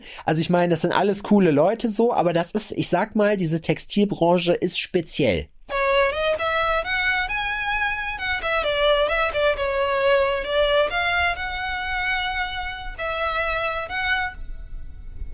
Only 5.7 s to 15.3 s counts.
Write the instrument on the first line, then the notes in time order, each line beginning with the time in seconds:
violin
5.70 C#5
6.12 D#5
6.39 E5
6.84 F#5
7.28 G#5
8.18 F#5
8.42 E5
8.64 D5
9.08 E5
9.33 D5
9.56 C#5
10.44 D5
10.90 F5
11.35 F#5
12.98 E5
13.88 F#5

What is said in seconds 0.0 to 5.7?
Also ich meine, das sind alles coole Leute so, aber das ist, ich sag mal, diese Textilbranche ist speziell.